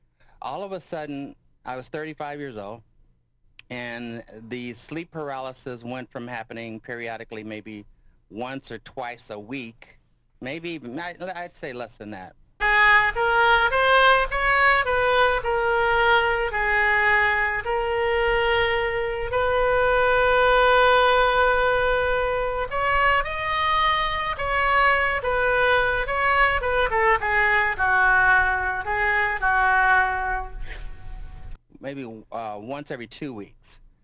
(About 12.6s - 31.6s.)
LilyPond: \new Staff \with { instrumentName = "oboe" } { \time 4/4 \tempo 4 = 107 gis'4 ais'4 c''4 cis''4 | b'4 ais'2 gis'4~ | gis'4 ais'2. | b'1~ |
b'2 cis''4 dis''4~ | dis''4 cis''4. b'4. | cis''4 b'8 a'8 gis'4 fis'4~ | fis'4 gis'4 fis'2 | }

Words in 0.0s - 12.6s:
All of a sudden, I was 35 years old, and the sleep paralysis went from happening periodically, maybe once or twice a week, maybe I'd say less than that,